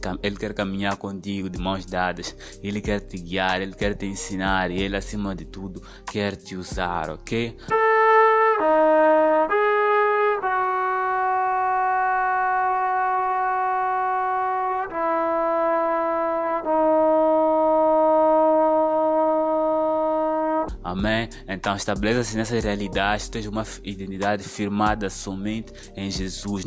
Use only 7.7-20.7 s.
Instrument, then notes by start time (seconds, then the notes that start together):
trombone
7.70 A4
8.60 D#4
9.49 G#4
10.42 F#4
14.89 E4
16.63 D#4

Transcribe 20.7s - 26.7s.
Amém? Então, estabeleça-se nessa realidade. Tu uma identidade firmada somente em Jesus.